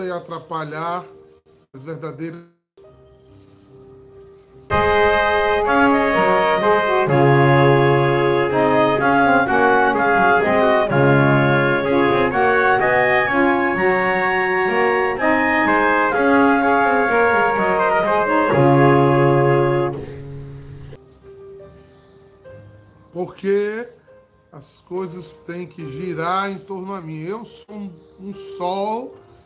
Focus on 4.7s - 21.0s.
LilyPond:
<<
  \new Staff \with { instrumentName = "clarinet" } { \time 4/4 \tempo 4 = 126 dis''2 f''8 dis''4.~ | dis''4 cis''2. | dis''4 f''4 fis''4 f''4 | dis''4 cis''2. |
fis''4 gis''2 ais''4~ | ais''2 gis''2 | f''2. dis''4~ | dis''8 cis''2.~ cis''8 | }
  \new Staff \with { instrumentName = "trumpet" } { \time 4/4 c''2 cis''2 | c''4 gis'2.~ | gis'2 fis'4 gis'4~ | gis'8 fis'8 f'2 gis'4 |
cis''4 dis''4 cis''2~ | cis''2 dis''4 c''4 | gis'4 cis''2~ cis''8 c''16 ais'16 | c''4 gis'2. | }
  \new Staff \with { instrumentName = "saxophone" } { \time 4/4 gis'2. ais'4 | gis'8 fis'8 f'2. | dis'4 cis'8 c'8 cis'2 | c'4 gis2 f'4 |
fis'2 f'4 fis'4~ | fis'2 dis'2 | cis'4 gis'4 ais'2 | gis'8 dis'8 f'2. | }
  \new Staff \with { instrumentName = "double bass" } { \time 4/4 gis2 cis'4 fis4 | gis4 cis2. | c'4 cis'4 ais4 gis8 fis8 | gis4 cis2 cis'8 c'8 |
ais4 b4 cis'4 fis4~ | fis4 ais4 c'4 gis4 | cis'4. c'8 ais8 gis8 fis4 | gis4 cis2. | }
>>